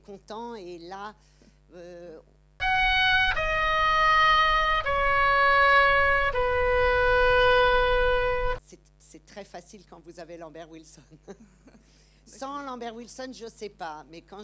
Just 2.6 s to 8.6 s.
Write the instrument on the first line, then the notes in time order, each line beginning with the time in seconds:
oboe
2.60 F#5
3.35 D#5
4.84 C#5
6.33 B4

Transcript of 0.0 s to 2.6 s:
contents. Et là, euh,